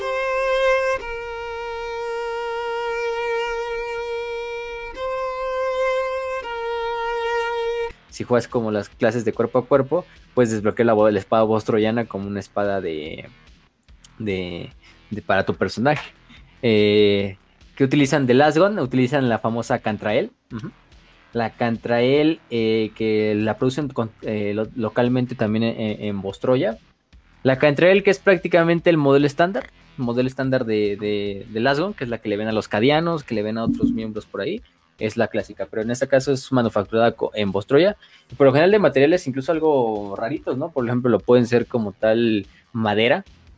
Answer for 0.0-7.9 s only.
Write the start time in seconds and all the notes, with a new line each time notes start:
0.00 C5
1.00 A#4
4.95 C5
6.42 A#4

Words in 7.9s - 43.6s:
si juegas como las clases de cuerpo a cuerpo, puedes desbloquear la, espada voz troyana como una espada de, de, para tu personaje. Eh, que utilizan de Lasgon, utilizan la famosa Cantrael la Cantrael, eh, que la producen eh, localmente también en, Bostroya. La Cantrael, que es prácticamente el modelo estándar, modelo estándar de, de, de que es la que le ven a los cadianos, que le ven a otros miembros por ahí, es la clásica, pero en este caso es manufacturada en Bostroya. Por lo general de materiales incluso algo raritos, ¿no? Por ejemplo, lo pueden ser como tal madera,